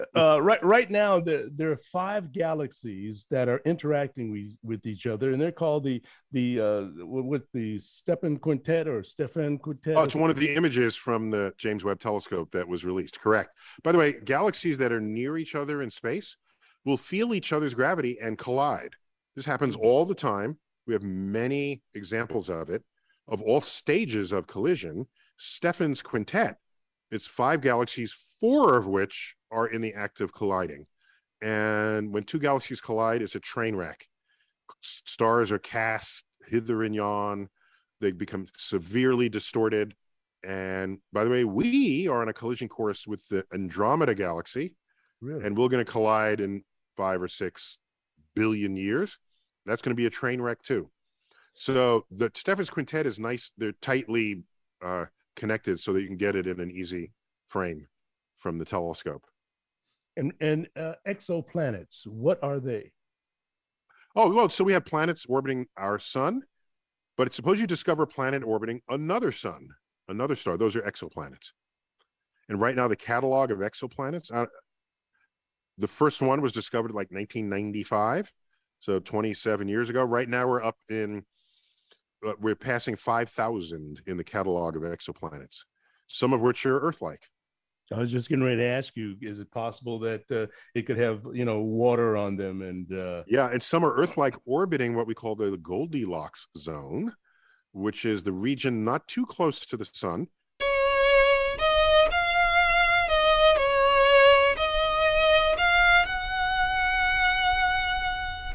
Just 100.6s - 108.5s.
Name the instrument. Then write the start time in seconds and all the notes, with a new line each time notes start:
violin
100.60 C#5
101.58 D#5
102.11 F5
103.08 D#5
103.57 C#5
104.56 D#5
105.57 F5
106.05 F#5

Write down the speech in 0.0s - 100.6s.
uh, right right now, there, there are five galaxies that are interacting with, with each other, and they're called the the uh, what the Stepan Quintet or Stephan Quintet. Oh, it's one of the images from the James Webb Telescope that was released. Correct. By the way, galaxies that are near each other in space will feel each other's gravity and collide. This happens all the time. We have many examples of it of all stages of collision, Stephan's quintet. It's five galaxies, four of which are in the act of colliding. And when two galaxies collide, it's a train wreck. Stars are cast hither and yon. They become severely distorted. And by the way, we are on a collision course with the Andromeda galaxy. Really? And we're going to collide in five or six billion years. That's going to be a train wreck too. So the Stephan's quintet is nice. They're tightly uh, connected so that you can get it in an easy frame from the telescope. And and uh, exoplanets, what are they? Oh well, so we have planets orbiting our sun, but suppose you discover a planet orbiting another sun, another star. Those are exoplanets. And right now, the catalog of exoplanets, uh, the first one was discovered like 1995, so 27 years ago. Right now, we're up in we're passing 5,000 in the catalog of exoplanets, some of which are Earth-like. I was just getting ready to ask you: Is it possible that uh, it could have, you know, water on them? And uh... yeah, and some are Earth-like, orbiting what we call the Goldilocks zone, which is the region not too close to the sun,